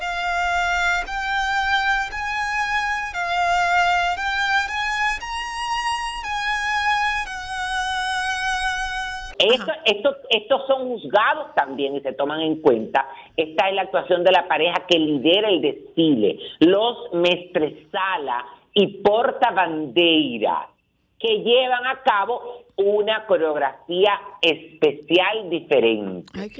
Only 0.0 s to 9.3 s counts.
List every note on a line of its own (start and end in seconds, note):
0.00 1.03 F5
1.06 2.10 G5
2.11 3.13 G#5
3.13 4.16 F5
4.16 4.67 G5
4.67 5.19 G#5
5.20 6.24 A#5
6.24 7.26 G#5
7.26 9.32 F#5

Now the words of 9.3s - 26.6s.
esto- estos, estos son juzgados también y se toman en cuenta. Esta es la actuación de la pareja que lidera el desfile, los mestresala y portabandeira, que llevan a cabo una coreografía especial diferente. Ay,